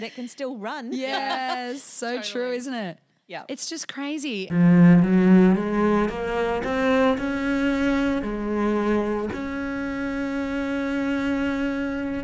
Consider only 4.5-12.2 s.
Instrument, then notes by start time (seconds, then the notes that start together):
cello
4.50 F3
5.02 F#3
5.55 G#3
6.09 A#3
6.63 C4
7.17 C#4
8.22 G#3
9.33 C#4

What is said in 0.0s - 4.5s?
it can still run. Yes, so true, isn't it? Yeah. It's just crazy.